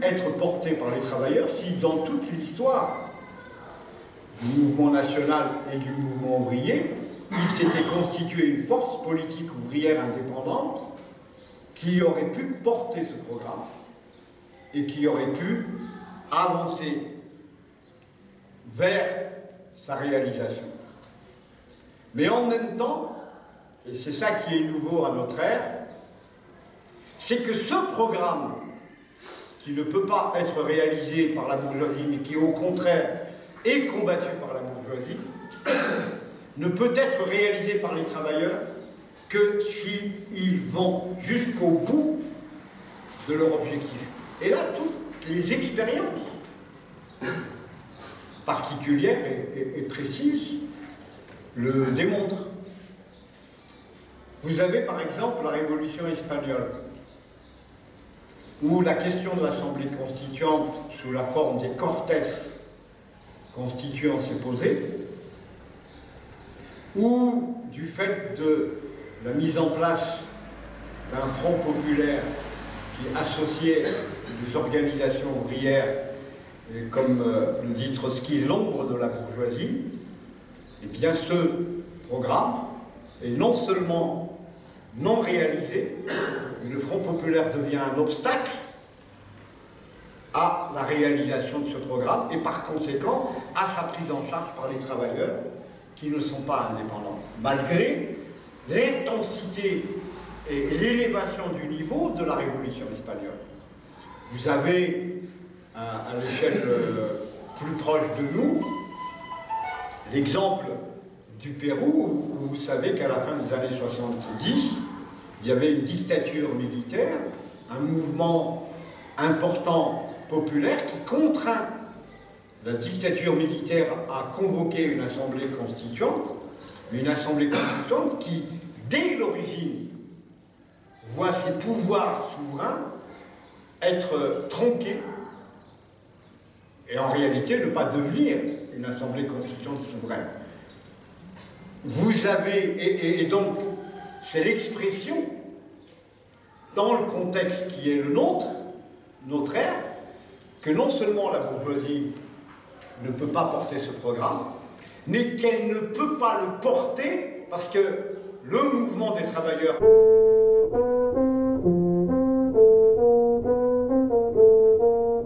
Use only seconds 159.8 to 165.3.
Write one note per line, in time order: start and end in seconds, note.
159.80 160.68 A3
160.73 161.14 B3
161.14 161.60 C4
161.64 162.07 F3
162.07 162.53 C4
162.54 162.96 A3
162.96 163.42 A#3
163.44 163.88 B3
163.88 164.10 C4
164.10 164.32 A#3
164.35 164.79 A3
164.79 165.24 A#3